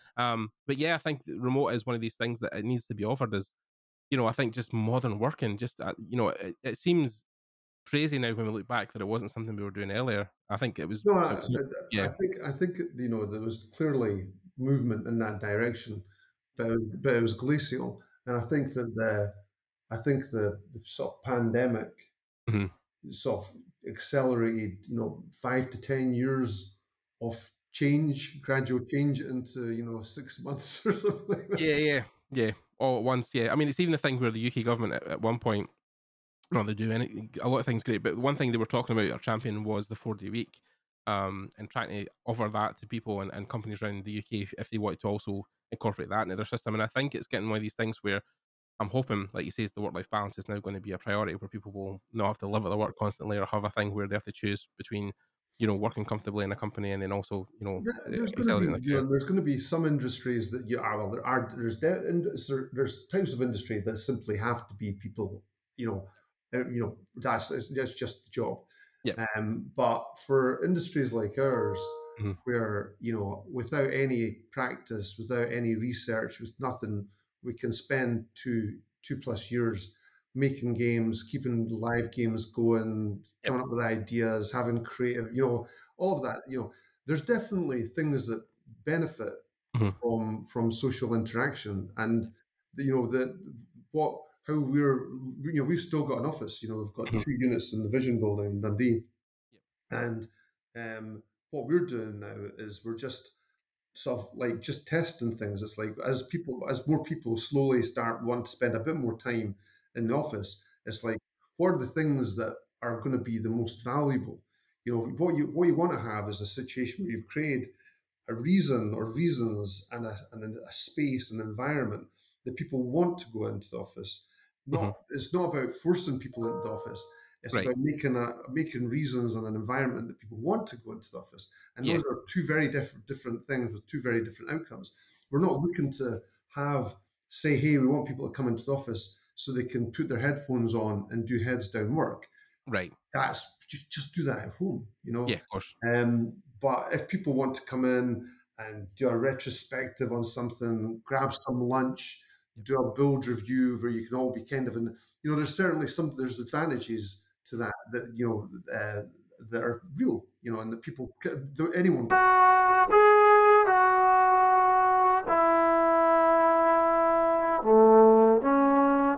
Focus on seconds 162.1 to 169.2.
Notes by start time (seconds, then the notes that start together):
162.10 F#4
162.91 G#4
163.66 F#4
165.28 E4
167.62 A3
168.41 C#4